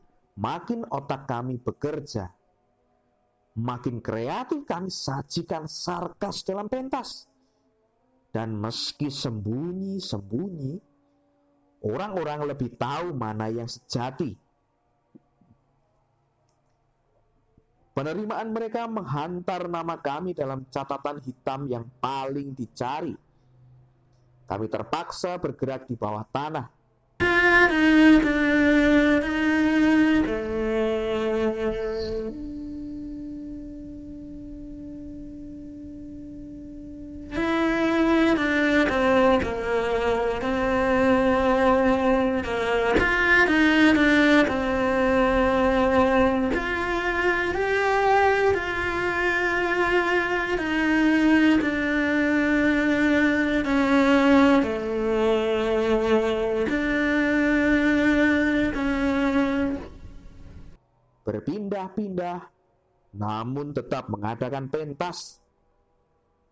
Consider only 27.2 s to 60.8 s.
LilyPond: \new Staff \with { instrumentName = "cello" } { \time 4/4 \tempo 4 = 59 f'8 dis'8 d'4 dis'4 a4~ | a4 d'2.~ | d'2 e'4 d'8 c'8 | ais4 c'2 ais8 f'8 |
dis'8 d'8 c'2 f'4 | g'4 f'2 dis'4 | d'2 cis'4 a4~ | a4 d'2 cis'4 | }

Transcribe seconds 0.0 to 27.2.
makin otak kami bekerja, makin kreatif kami sajikan sarkas dalam pentas. Dan meski sembunyi-sembunyi, orang-orang lebih tahu mana yang sejati Penerimaan mereka menghantar nama kami dalam catatan hitam yang paling dicari. Kami terpaksa bergerak di bawah tanah,